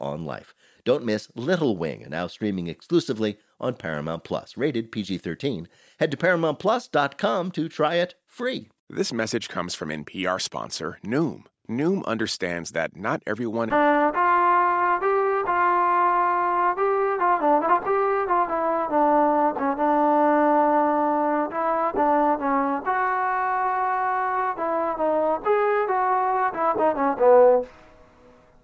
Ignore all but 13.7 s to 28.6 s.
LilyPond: \new Staff \with { instrumentName = "trombone" } { \time 4/4 \tempo 4 = 138 d'4 f'2 g'4 | f'2. g'4 | f'8 d'8 e'16 f'16 g'4 f'8 e'4 | d'4. cis'8 d'2~ |
d'2 e'4 d'4 | cis'4 fis'2.~ | fis'4 e'4 dis'4 gis'4 | fis'4. e'8 dis'8 cis'8 b4 | }